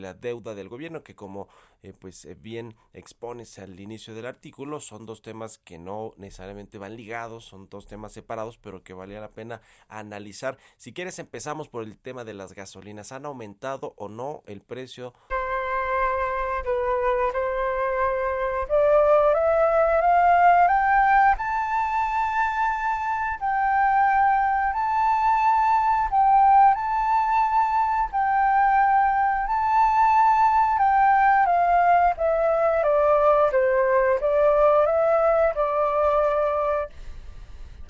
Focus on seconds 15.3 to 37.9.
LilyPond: \new Staff \with { instrumentName = "flute" } { \time 4/4 \tempo 4 = 89 c''2 b'4 c''4~ | c''4 d''4 e''4 f''4 | g''4 a''2. | g''2 a''2 |
g''4 a''2 g''4~ | g''4 a''2 g''4 | f''4 e''4 d''4 c''4 | d''4 e''4 d''2 | }